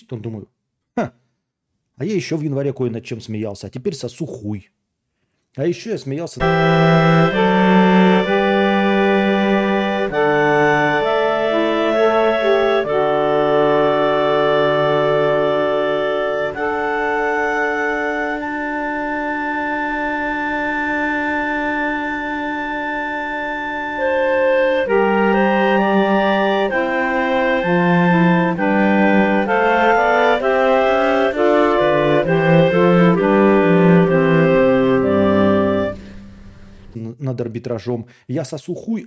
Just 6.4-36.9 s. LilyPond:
<<
  \new Staff \with { instrumentName = "clarinet" } { \time 4/4 \tempo 4 = 65 e''4 d''2. | fis''4 e''2 d''4~ | d''2. fis''4~ | fis''4 a''2.~ |
a''1 | ais''2 g''4 a''4 | g''4 f''4 e''4 d''4 | c''8 a'8 b'4 c''4 d''4 | }
  \new Staff \with { instrumentName = "clarinet" } { \time 4/4 c''2 b'2 | d''2 cis''4 a'4~ | a'2. d''4~ | d''1~ |
d''2. c''4 | ais'8 c''8 d''4 c''2 | b'4 c''8 d''8 c''4 a'8 b'8 | c''4 g'2. | }
  \new Staff \with { instrumentName = "saxophone" } { \time 4/4 g'4 a'4 g'2 | a'4. e'8 a'8 g'8 fis'4~ | fis'2. a'4~ | a'4 fis'2.~ |
fis'1 | g'2 e'4 f'8 e'8 | d'4 a'4 g'4 f'4 | g'8 f'16 e'16 d'4 c'2 | }
  \new Staff \with { instrumentName = "cello" } { \time 4/4 e4 fis4 g2 | d4 a2 d4~ | d2. d'4~ | d'1~ |
d'1 | g2 c'4 f4 | g4 a8 b8 c'8 cis'8 d'8 d8 | e8 f8 g8 f8 e8 c8 g,4 | }
>>